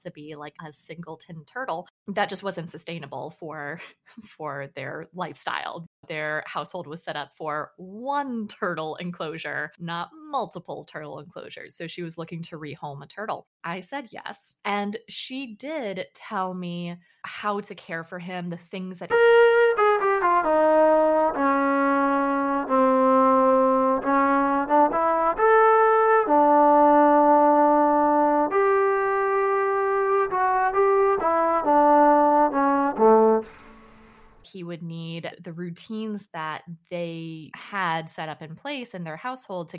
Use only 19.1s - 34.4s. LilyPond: \new Staff \with { instrumentName = "trombone" } { \time 4/4 \tempo 4 = 134 ais'4. gis'8 g'8 f'8 dis'4~ | dis'4 cis'2. | c'2. cis'4~ | cis'8 d'8 e'4 a'2 |
d'1~ | d'4 g'2.~ | g'4 fis'4 g'4 e'4 | d'2 cis'4 a4 | }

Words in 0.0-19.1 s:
to be like a singleton turtle. That just wasn't sustainable for for their lifestyle. Their household was set up for one turtle enclosure, not multiple turtle enclosures. So she was looking to rehome a turtle. I said yes. And she did tell me how to care for him, the things that